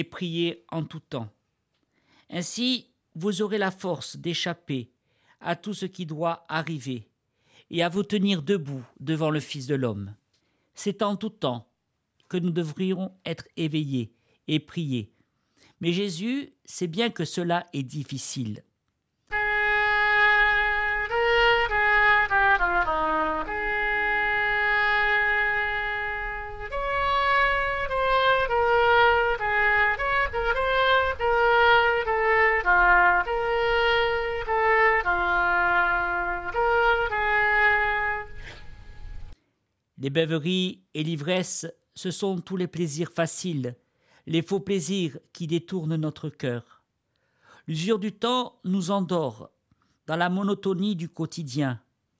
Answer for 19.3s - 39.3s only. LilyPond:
\new Staff \with { instrumentName = "oboe" } { \time 4/4 \tempo 4 = 101 gis'2. ais'4 | gis'4 g'8 f'8 dis'4 gis'4~ | gis'1~ | gis'8 cis''2 c''4 ais'8~ |
ais'4 gis'4 cis''8 ais'8 c''4 | ais'4. a'4 f'4 ais'8~ | ais'4. a'4 f'4.~ | f'4 ais'4 gis'2 | }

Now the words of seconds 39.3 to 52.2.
Les beuveries et l'ivresse, ce sont tous les plaisirs faciles, les faux plaisirs qui détournent notre cœur. L'usure du temps nous endort dans la monotonie du quotidien.